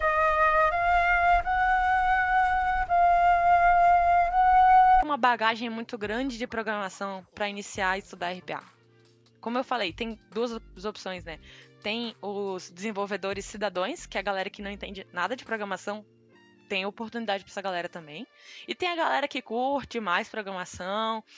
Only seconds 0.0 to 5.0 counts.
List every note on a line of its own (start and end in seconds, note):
0.00 0.71 D#5
0.71 1.42 F5
1.44 2.86 F#5
2.88 4.30 F5
4.30 5.02 F#5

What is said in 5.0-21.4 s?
uma bagagem muito grande de programação para iniciar a estudar RPA. Como eu falei, tem duas opções, né? Tem os desenvolvedores cidadãos, que é a galera que não entende nada de programação, tem oportunidade para essa galera também. E tem a galera que curte mais programação,